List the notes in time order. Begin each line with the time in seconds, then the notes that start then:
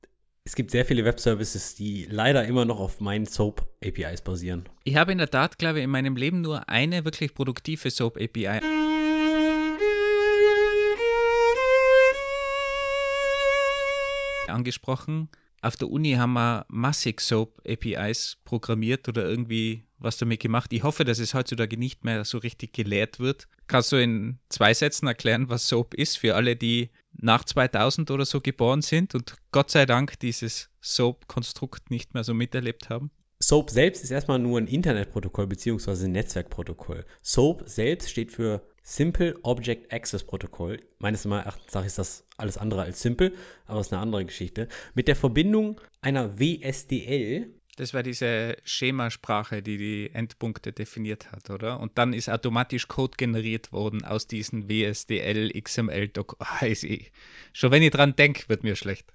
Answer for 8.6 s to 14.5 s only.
8.60 D#4
9.78 G#4
10.97 A#4
11.55 C5
12.12 C#5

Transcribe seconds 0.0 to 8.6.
es gibt sehr viele Web-Services, die leider immer noch auf meinen SOAP-APIs basieren. Ich habe in der Tat, glaube ich, in meinem Leben nur eine wirklich produktive SOAP-API